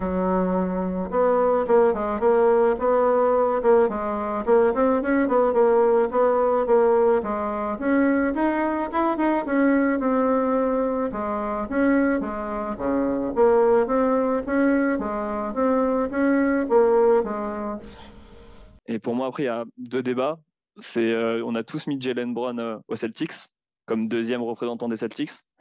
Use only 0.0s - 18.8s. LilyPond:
\new Staff \with { instrumentName = "bassoon" } { \time 4/4 \tempo 4 = 108 fis2 b4 ais8 gis8 | ais4 b4. ais8 gis4 | ais8 c'8 cis'8 b8 ais4 b4 | ais4 gis4 cis'4 dis'4 |
e'8 dis'8 cis'4 c'2 | gis4 cis'4 gis4 cis4 | ais4 c'4 cis'4 gis4 | c'4 cis'4 ais4 gis4 | }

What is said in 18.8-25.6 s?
Et pour moi, après, il y a deux débats. Euh, on a tous mis Jalen Brown euh, aux Celtics comme deuxième représentant des Celtics.